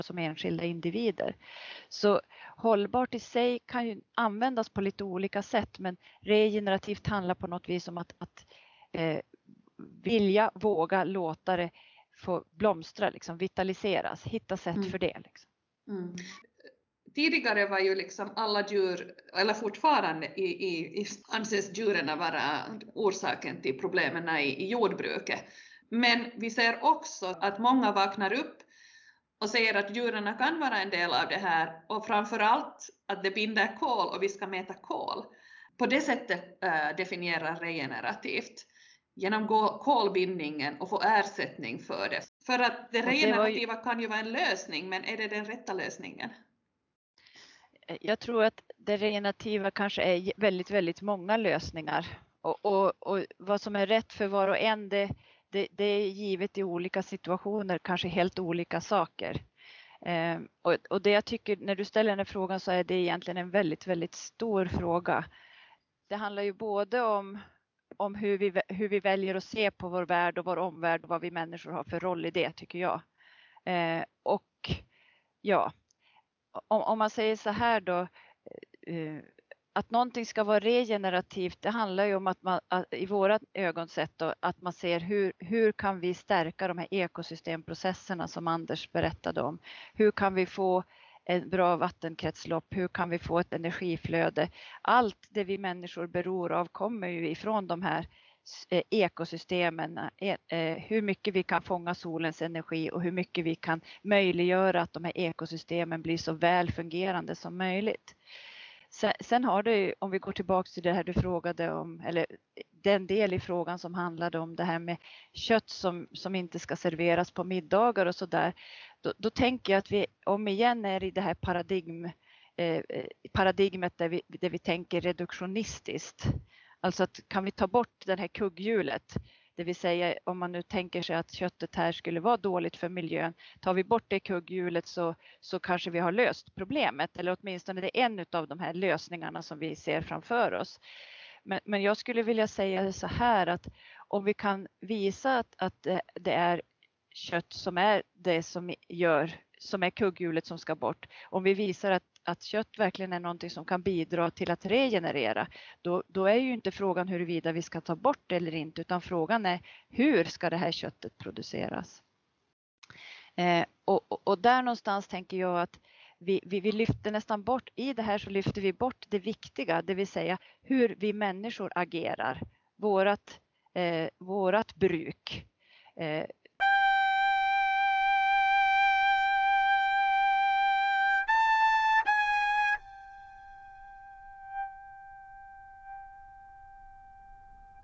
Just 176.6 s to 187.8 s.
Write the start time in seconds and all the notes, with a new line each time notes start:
176.60 G5
181.27 A5
182.05 G#5
182.78 G5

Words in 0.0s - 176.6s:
som enskilda individer. Så hållbart i sig kan ju användas på lite olika sätt men regenerativt handlar på något vis om att, att eh, vilja, våga låta det få blomstra, liksom, vitaliseras, hitta sätt mm. för det. Liksom. Mm tidigare var ju liksom alla djur, eller fortfarande i, i, i anses djuren vara orsaken till problemen i, i jordbruket. Men vi ser också att många vaknar upp och säger att djuren kan vara en del av det här och framförallt att det binder kol och vi ska mäta kol. på det sättet äh, definiera regenerativt genomgå kolbindningen och få ersättning för det. För att det regenerativa ju... kan ju vara en lösning, men är det den rätta lösningen? Eh, jag tror att det regenerativa kanske är väldigt, väldigt många lösningar. Och, och, och vad som är rätt för var och en, det, det, det är givet i olika situationer, kanske helt olika saker. Eh, och, och det jag tycker, när du ställer den här frågan så är det egentligen en väldigt, väldigt stor fråga. Det handlar ju både om om hur vi, hur vi väljer att se på vår värld och vår omvärld och vad vi människor har för roll i det tycker jag. Eh, och ja, om, om, man säger så här då, eh, att någonting ska vara regenerativt, det handlar ju om att man att, i våra ögon sett då, att man ser hur, hur kan vi stärka de här ekosystemprocesserna som Anders berättade om? Hur kan vi få ett bra vattenkretslopp, hur kan vi få ett energiflöde? Allt det vi människor beror av kommer ju ifrån de här eh, Eh, ekosystemen, eh, eh, hur mycket vi kan fånga solens energi och hur mycket vi kan möjliggöra att de här ekosystemen blir så väl fungerande som möjligt. Sen har du, om vi går tillbaks till det här du frågade om, eller den del i frågan som handlade om det här med kött som, som inte ska serveras på middagar och sådär. Då, då tänker jag att vi om igen är i det här paradigm, eh, paradigmet där vi, där vi tänker reduktionistiskt. Alltså att kan vi ta bort det här kugghjulet det vill säga om man nu tänker sig att köttet här skulle vara dåligt för miljön. Tar vi bort det kugghjulet så, så kanske vi har löst problemet eller åtminstone det är en av de här lösningarna som vi ser framför oss. Men, men jag skulle vilja säga så här att om vi kan visa att, att det är kött som är det som gör som är kugghjulet som ska bort. Om vi visar att att kött verkligen är någonting som kan bidra till att regenerera, då, då är ju inte frågan huruvida vi ska ta bort det eller inte, utan frågan är hur ska det här köttet produceras? Eh, och, och, och, där någonstans tänker jag att vi, vi, vi, lyfter nästan bort, i det här så lyfter vi bort det viktiga, det vill säga hur vi människor agerar, vårat, eh, vårat bruk. Eh,